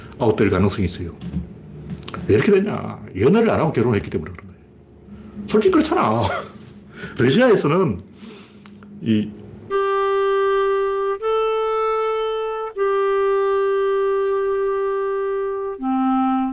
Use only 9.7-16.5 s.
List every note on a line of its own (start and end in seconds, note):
9.70 11.19 G4
11.19 12.71 A4
12.75 15.78 G4
15.78 16.53 C4